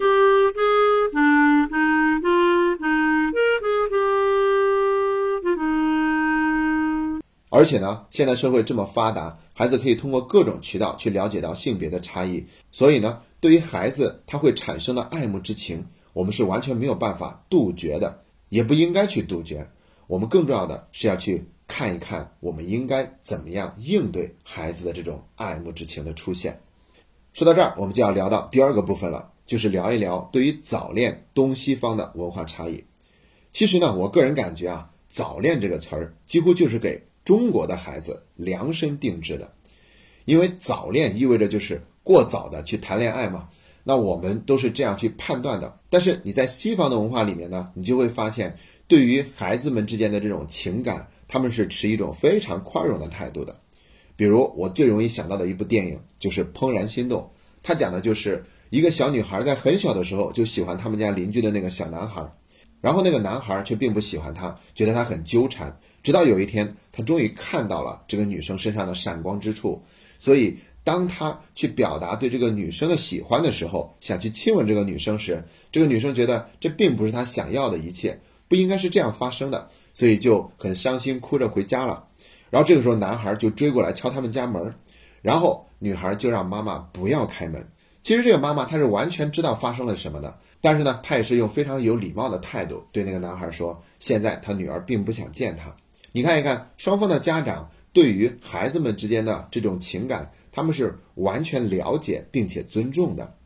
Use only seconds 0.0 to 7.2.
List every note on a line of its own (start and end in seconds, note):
0.00 0.53 G4
0.54 1.10 G#4
1.12 1.68 D4
1.69 2.20 D#4
2.20 2.76 F4
2.79 3.32 D#4
3.32 3.60 A#4
3.60 3.88 G#4
3.89 5.42 G4
5.42 5.56 F4
5.56 7.21 D#4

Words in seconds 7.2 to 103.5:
而且呢，现在社会这么发达，孩子可以通过各种渠道去了解到性别的差异。所以呢，对于孩子他会产生的爱慕之情，我们是完全没有办法杜绝的，也不应该去杜绝。我们更重要的是要去。看一看，我们应该怎么样应对孩子的这种爱慕之情的出现。说到这儿，我们就要聊到第二个部分了，就是聊一聊对于早恋东西方的文化差异。其实呢，我个人感觉啊，早恋这个词儿几乎就是给中国的孩子量身定制的，因为早恋意味着就是过早的去谈恋爱嘛。那我们都是这样去判断的。但是你在西方的文化里面呢，你就会发现，对于孩子们之间的这种情感。他们是持一种非常宽容的态度的，比如我最容易想到的一部电影就是《怦然心动》，它讲的就是一个小女孩在很小的时候就喜欢他们家邻居的那个小男孩，然后那个男孩却并不喜欢她，觉得她很纠缠，直到有一天他终于看到了这个女生身上的闪光之处，所以当他去表达对这个女生的喜欢的时候，想去亲吻这个女生时，这个女生觉得这并不是他想要的一切，不应该是这样发生的。所以就很伤心，哭着回家了。然后这个时候，男孩就追过来敲他们家门，然后女孩就让妈妈不要开门。其实这个妈妈她是完全知道发生了什么的，但是呢，她也是用非常有礼貌的态度对那个男孩说：“现在他女儿并不想见他。”你看一看，双方的家长对于孩子们之间的这种情感，他们是完全了解并且尊重的。